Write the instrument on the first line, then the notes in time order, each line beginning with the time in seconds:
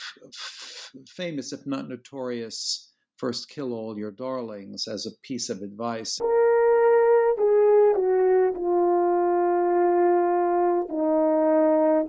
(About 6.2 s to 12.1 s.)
horn
6.20 A#4
7.37 G#4
7.94 F#4
8.55 F4
10.88 D#4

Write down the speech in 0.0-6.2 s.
f- famous, if not notorious, first kill all your darlings as a piece of advice